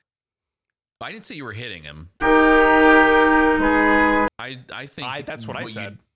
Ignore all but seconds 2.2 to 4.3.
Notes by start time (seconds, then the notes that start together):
2.20 D#3 D#4 G4 A#4
3.58 G#3 G#4 B4